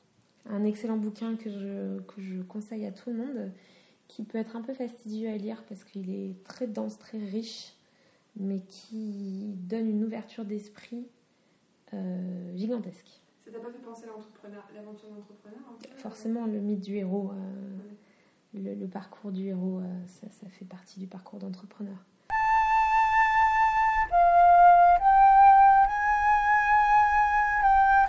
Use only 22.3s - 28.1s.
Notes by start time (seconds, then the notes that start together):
22.30 A5
24.10 F5
24.98 G5
25.86 G#5
27.62 G5